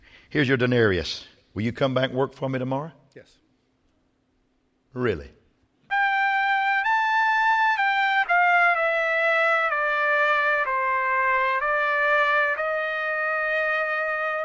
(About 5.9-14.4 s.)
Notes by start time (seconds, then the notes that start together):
5.90 G5
6.84 A5
7.77 G5
8.28 F5
8.75 E5
9.70 D5
10.66 C5
11.60 D5
12.56 D#5